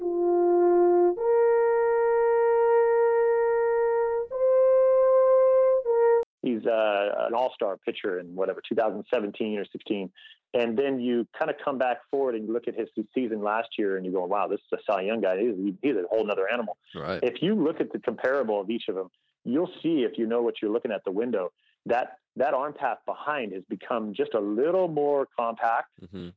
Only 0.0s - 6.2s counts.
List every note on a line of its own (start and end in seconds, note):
0.00 1.16 F4
1.16 4.28 A#4
4.31 5.85 C5
5.85 6.23 A#4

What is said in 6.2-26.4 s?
he's uh, an all star pitcher in whatever 2017 or 16 and then you kind of come back forward and you look at his season last year and you go, wow, this is a Cy Young guy. He's, he's a whole other animal. Right. If you look at the comparable of each of them, you'll see if you know what you're looking at the window, that that arm path behind has become just a little more compact mm-hmm.